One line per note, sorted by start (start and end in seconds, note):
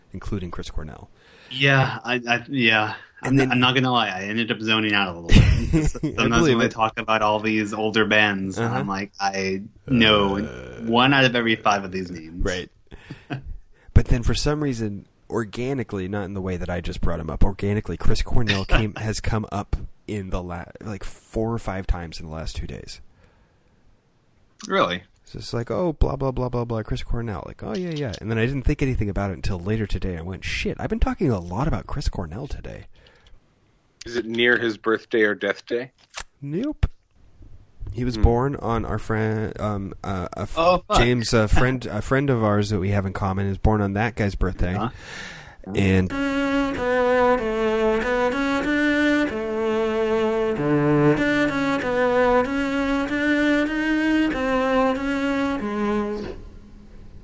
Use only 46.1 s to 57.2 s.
46.10 46.73 C#4
46.77 47.38 B3
47.38 48.01 A3
48.02 48.32 B3
48.32 48.63 C#4
48.64 49.27 D4
49.30 50.56 A3
50.57 51.17 D3
51.17 51.49 D4
51.49 51.80 C#4
51.82 52.45 B3
52.45 53.08 C#4
53.08 53.67 D4
53.67 54.30 D#4
54.33 54.96 C4
54.96 55.59 C#4
55.59 56.23 G#3